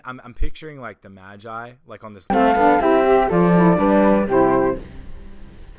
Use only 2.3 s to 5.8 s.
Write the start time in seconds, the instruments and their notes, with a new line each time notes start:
2.30 cello A3, saxophone C4, flute A4 F5
2.55 cello B3, saxophone D4
2.80 cello C4, saxophone E4, flute G4 E5
3.05 saxophone G4
3.27 cello F3, saxophone F4, flute A4 D5
3.55 saxophone E4
3.75 cello G3, saxophone D4, flute B4
4.26 cello C3, saxophone E4, flute G4 C5